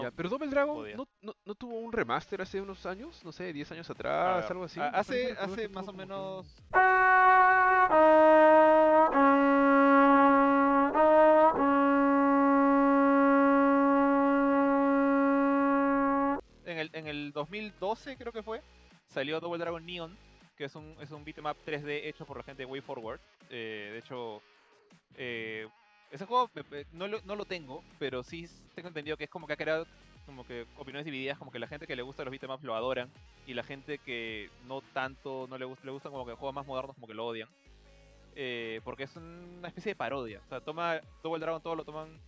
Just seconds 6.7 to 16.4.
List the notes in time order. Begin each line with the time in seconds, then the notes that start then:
6.74 F#4
7.90 D#4
9.12 C#4
10.93 D#4
11.56 C#4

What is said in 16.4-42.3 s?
en el, en el 2012 creo que fue, salió Double Dragon Neon, que es un, es un beat'em up 3D hecho por la gente de WayForward. Eh, de hecho, eh, Ese juego me- no lo, no lo tengo, pero sí tengo entendido que es como que ha creado como que opiniones divididas, como que la gente que le gusta los beatemaps lo adoran y la gente que no tanto, no le gusta, le gustan como que juegos más modernos como que lo odian. Eh, porque es una especie de parodia. O sea, toma Double Dragon, todo lo toman,